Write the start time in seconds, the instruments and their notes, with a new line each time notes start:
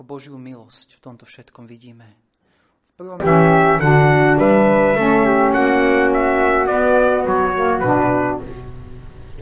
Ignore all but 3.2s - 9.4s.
3.20 double bass E3, saxophone C#4, flute G4, trumpet E5
3.79 double bass D3, saxophone D4, flute F#4, trumpet F#5
4.37 double bass G3, flute B4, trumpet E5
4.95 double bass A3, saxophone C#4, flute A4
5.25 flute G4
5.53 double bass A#3, flute F#4, trumpet F#5
6.13 trumpet E5
6.66 saxophone B3, double bass B3, trumpet D5
7.25 double bass F#3, trumpet C#5
7.54 saxophone A#3
7.80 double bass B2, saxophone D4, trumpet B4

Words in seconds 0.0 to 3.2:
Božiu milosť v tomto všetkom vidíme? V prvom